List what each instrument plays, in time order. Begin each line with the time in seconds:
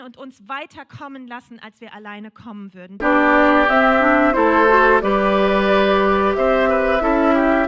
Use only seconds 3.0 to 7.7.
3.00 bassoon B3, clarinet D4, oboe G4, flute D5
3.68 bassoon C4, clarinet C4, flute E5
4.00 clarinet D4
4.32 bassoon A3, clarinet E4, oboe A4, flute C5
4.67 clarinet F#4
5.01 bassoon G3, clarinet G4, oboe B4, flute D5
6.35 bassoon C4, oboe C5, flute E5
6.69 oboe B4
7.00 bassoon C#4, clarinet E4, oboe A4
7.34 oboe G4